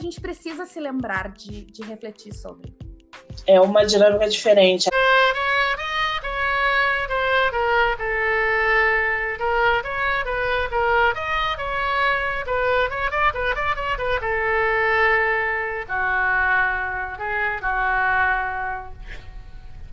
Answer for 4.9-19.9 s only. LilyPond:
\new Staff \with { instrumentName = "oboe" } { \time 4/4 \tempo 4 = 137 c''4 cis''4 dis''4 cis''4~ | cis''4 c''4 ais'4 a'4~ | a'2~ a'16 ais'4 cis''8.~ | cis''16 b'4 ais'4 dis''4 cis''8.~ |
cis''4~ cis''16 b'4 cis''8 d''8 b'8 d''16~ | d''16 cis''8 b'8 a'2~ a'8.~ | a'4 fis'2. | gis'4 fis'2. | }